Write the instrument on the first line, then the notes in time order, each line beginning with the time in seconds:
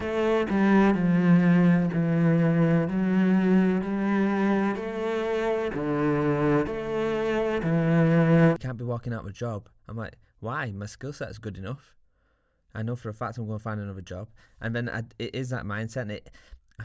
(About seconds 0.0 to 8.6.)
cello
0.00 A3
0.50 G3
0.94 F3
1.93 E3
2.87 F#3
3.81 G3
4.75 A3
5.74 D3
6.66 A3
7.62 E3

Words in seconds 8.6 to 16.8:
can't be walking out of a job." I'm like, "Why? My skill set is good enough. I know for a fact I'm going to find another job." And then I, it is that mindset. And it, I